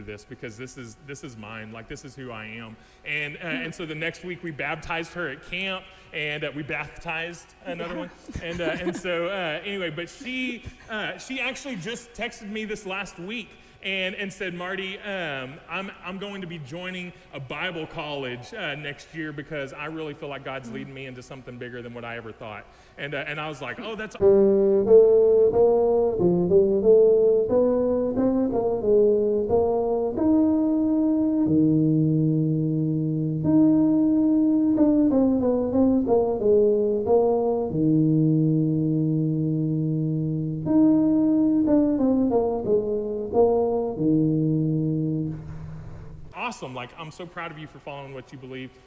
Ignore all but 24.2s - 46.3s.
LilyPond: \new Staff \with { instrumentName = "tuba" } { \time 4/4 \tempo 4 = 91 g4 a4 ais4 f8 g8 | a4 b4 c'8 ais8 gis4 | ais4 dis'2 dis4~ | dis2 dis'2 |
d'8 c'8 b8 c'8 ais8 gis4 ais8~ | ais8 dis2.~ dis8~ | dis4 dis'4. d'8 c'8 ais8 | gis4 ais4 dis2 | }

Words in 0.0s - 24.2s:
this because this is this is mine. Like this is who I am. And uh, and so the next week we baptized her at camp, and uh, we baptized another yeah. one. And uh, and so uh, anyway, but she uh, she actually just texted me this last week and, and said, Marty, um, I'm, I'm going to be joining a Bible college uh, next year because I really feel like God's leading me into something bigger than what I ever thought. And, uh, and I was like, oh, that's